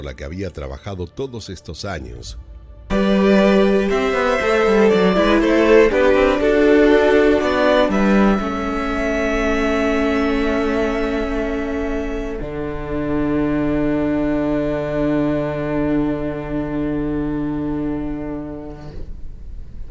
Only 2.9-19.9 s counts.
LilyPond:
<<
  \new Staff \with { instrumentName = "violin" } { \time 4/4 \tempo 4 = 120 d''2 e''2 | d''4 c''4 b'4 a'4~ | a'4 d''4 e''2~ | e''1~ |
e''2. fis''4~ | fis''1~ | fis''1~ | fis''1 | }
  \new Staff \with { instrumentName = "violin" } { \time 4/4 b'2 c''2~ | c''8 b'8 a'4 g'4 fis'4~ | fis'2 b'4 a'4~ | a'1~ |
a'1~ | a'1~ | a'1~ | a'1 | }
  \new Staff \with { instrumentName = "viola" } { \time 4/4 g'2. a'4~ | a'8 e'4. d'2~ | d'2. cis'4~ | cis'1~ |
cis'2. d'4~ | d'1~ | d'1~ | d'1 | }
  \new Staff \with { instrumentName = "cello" } { \time 4/4 g2 c'8 b8 a8 g8 | fis8 gis8 a4 b8 c'8 d'4~ | d'4 b4 g4 a4~ | a1~ |
a2. d4~ | d1~ | d1~ | d1 | }
>>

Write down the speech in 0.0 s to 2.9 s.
la que había trabajado todos estos años